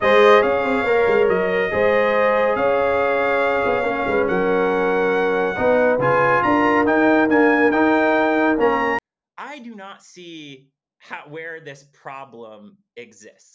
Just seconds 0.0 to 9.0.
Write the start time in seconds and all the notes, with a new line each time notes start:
0.00 G#3 G#4 C5 D#5
0.41 C#4 C#5 F5
0.63 C4
0.83 A#3 A#4
1.07 G#3
1.28 F#3 D#5
1.70 G#3 G#4 C5
2.55 C#4 C#5 F5
3.65 B3
3.83 A#3 C#4
4.07 G#3 B4
4.27 F#3 A#4 F#5
5.56 B3 D#4 B4
5.98 C#3 F4 G#5
6.42 D4 A#4 A#5
6.85 D#4 G5
7.28 A#3 D4 G#5
7.71 D#4 G5
8.57 A#3 C#4 A#5